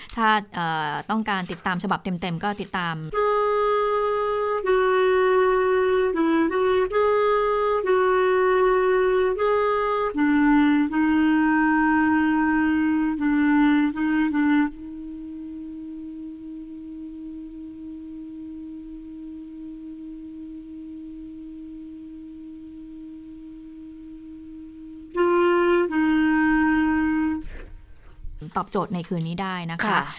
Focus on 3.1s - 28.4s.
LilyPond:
\new Staff \with { instrumentName = "clarinet" } { \time 4/4 \tempo 4 = 79 gis'2 fis'2 | e'8 fis'8 gis'4~ gis'16 fis'4.~ fis'16~ | fis'16 gis'4 d'4 dis'4.~ dis'16~ | dis'4~ dis'16 d'4 dis'8 d'8 dis'8.~ |
dis'1~ | dis'1~ | dis'1~ | dis'4 f'4 dis'2 | }